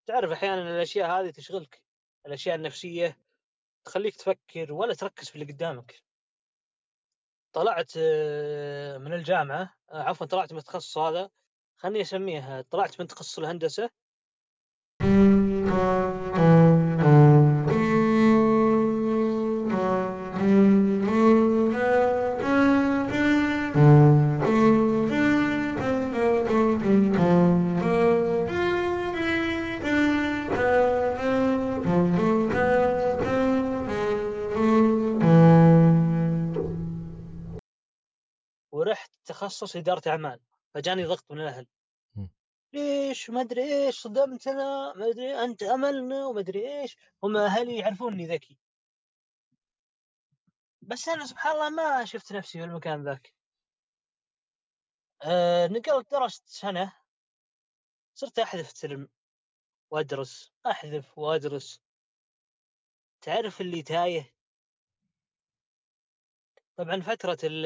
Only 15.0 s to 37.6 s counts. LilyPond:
\new Staff \with { instrumentName = "double bass" } { \time 4/4 \tempo 4 = 89 g4 fis4 e4 d4 | a2. fis4 | g4 a4 b4 cis'4 | d'4 d4 a4 d'4 |
c'8 ais8 a8 g8 f4 ais4 | f'4 e'4 d'4 b4 | c'4 f8 a8 b4 c'4 | gis4 a4 e2 | }